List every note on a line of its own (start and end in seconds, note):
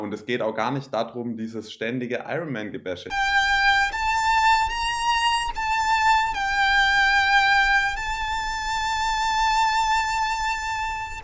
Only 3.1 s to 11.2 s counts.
3.10 3.91 G5
3.92 4.69 A5
4.69 5.50 A#5
5.55 6.34 A5
6.34 7.96 G5
7.96 11.20 A5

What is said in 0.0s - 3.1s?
Und es geht auch gar nicht darum, dieses ständige Ironman-Gebäsche.